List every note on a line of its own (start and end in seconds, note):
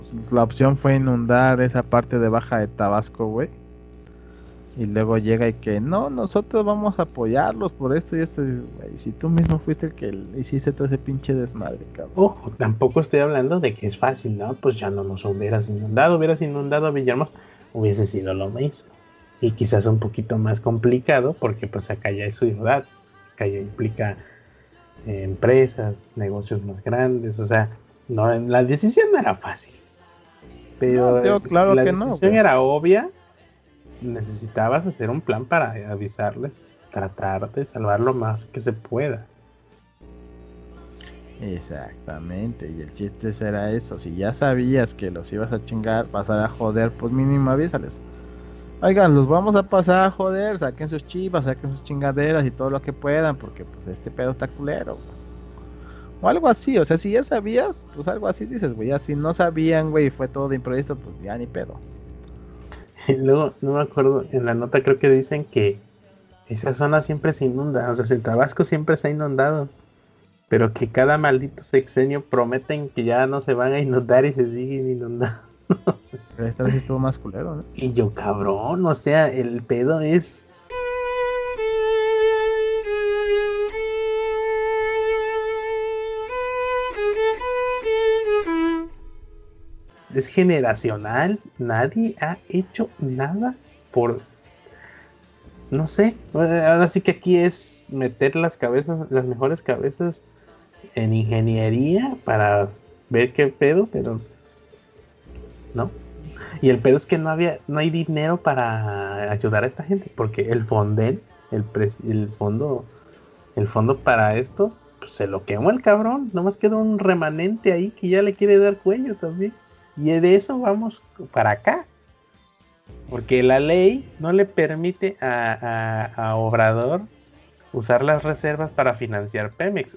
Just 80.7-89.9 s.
80.70 81.56 B4
81.56 82.83 A4
82.83 83.69 G#4
83.71 86.28 A4
86.28 86.93 B4
86.96 87.15 G#4
87.15 87.37 A4
87.39 87.82 B4
87.83 88.25 A4
88.25 88.46 G#4
88.46 88.89 E4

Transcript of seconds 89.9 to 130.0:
es generacional. Nadie ha hecho nada por. No sé. Ahora sí que aquí es meter las cabezas, las mejores cabezas en ingeniería para ver qué pedo, pero no. Y el pedo es que no había, no hay dinero para ayudar a esta gente, porque el Fonden, el, el fondo, el fondo para esto, pues se lo quemó el cabrón, nomás quedó un remanente ahí que ya le quiere dar cuello también. Y de eso vamos para acá. Porque la ley no le permite a, a, a Obrador usar las reservas para financiar Pemex.